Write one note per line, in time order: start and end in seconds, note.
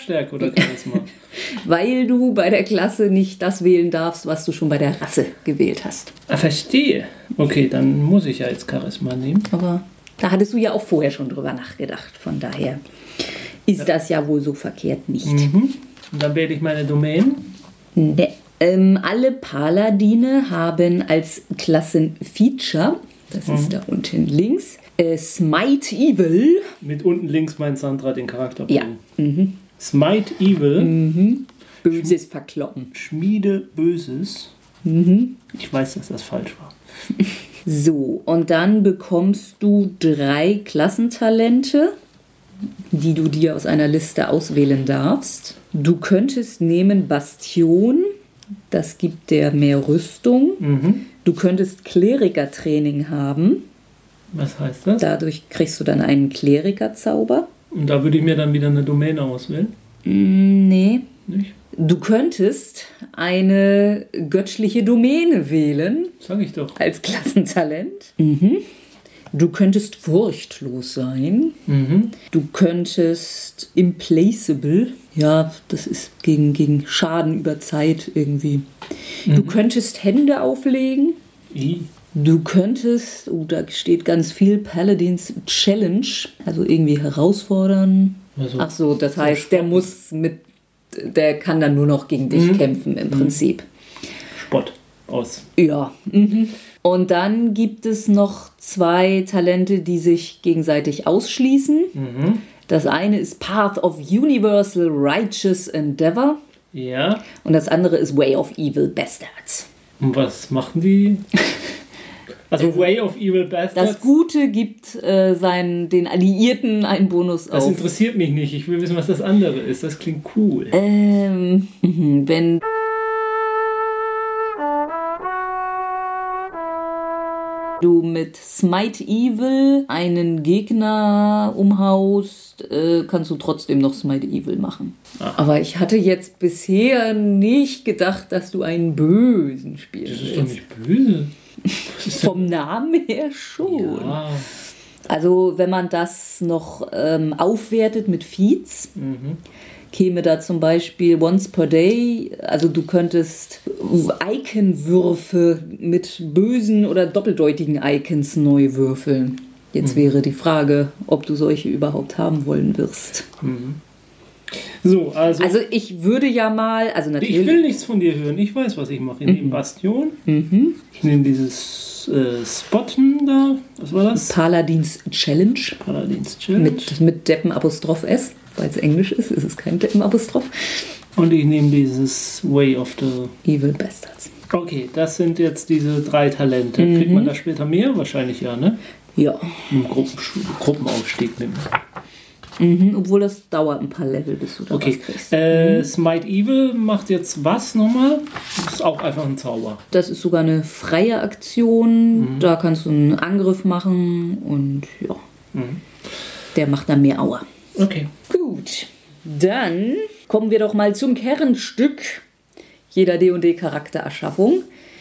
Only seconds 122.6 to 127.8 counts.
122.62 124.57 A4
124.57 124.87 D4
124.87 125.20 E4
125.21 126.52 F#4
126.52 127.81 E4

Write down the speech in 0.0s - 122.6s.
Stärke oder Charisma. weil du bei der Klasse nicht das wählen darfst, was du schon bei der Rasse gewählt hast. ah, verstehe. Okay, dann muss ich ja jetzt Charisma nehmen. Aber da hattest du ja auch vorher schon drüber nachgedacht. Von daher ist das ja wohl so verkehrt nicht. Mhm. Und dann wähle ich meine Domain. Ne, ähm, alle Paladine haben als Klassenfeature, das ist da unten links, äh, Smite Evil. Mit unten links mein Sandra den Charakter. Ja. Smite Evil. Böses Verkloppen. Schmiede Böses. Ich weiß, dass das falsch war. So, und dann bekommst du drei Klassentalente, die du dir aus einer Liste auswählen darfst. Du könntest nehmen Bastion, das gibt dir mehr Rüstung. Mhm. Du könntest Klerikertraining haben, Was heißt das? dadurch kriegst du dann einen Klerikerzauber. Und da würde ich mir dann wieder eine Domäne auswählen. Mm, Nee. Nicht? Du könntest eine göttliche Domäne wählen Sag ich doch. als Klassentalent. Mhm. Du könntest furchtlos sein. Mhm. Du könntest implaceable. Ja, das ist gegen, gegen Schaden über Zeit irgendwie. Du könntest Hände auflegen. I. Du könntest, oh, da steht ganz viel Paladins Challenge, also irgendwie herausfordern. Also, Ach so, das heißt, der muss mit, der kann dann nur noch gegen dich kämpfen im Prinzip. Spott aus. Ja. Mhm. Und dann gibt es noch zwei Talente, die sich gegenseitig ausschließen. Mhm. Das eine ist Path of Universal Righteous Endeavor Ja. und das andere ist Way of Evil Bastards. Und was machen die? Also Way of Evil Bastards. Das Gute gibt äh, seinen, den Alliierten einen Bonus das auf. interessiert mich nicht. Ich will wissen, was das andere ist. Das klingt cool. Ähm, wenn